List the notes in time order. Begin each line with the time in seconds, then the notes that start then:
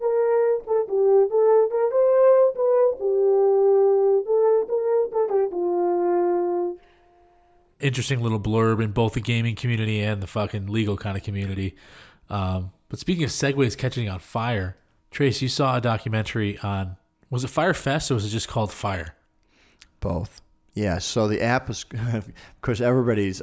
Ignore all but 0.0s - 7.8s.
0.00 A#4
0.66 A4
0.88 G4
1.30 A4
1.71 A#4
1.91 C5
2.55 B4
2.99 G4
4.25 A4
4.68 A#4
5.11 A4
5.29 G4
5.51 F4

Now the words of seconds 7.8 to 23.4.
interesting little blurb in both the gaming community and the fucking legal kind of community. Um, but speaking of segways catching on fire, Trace, you saw a documentary on was it Fyre Fest or was it just called Fyre? Both. Yeah, so the app is, of course, everybody's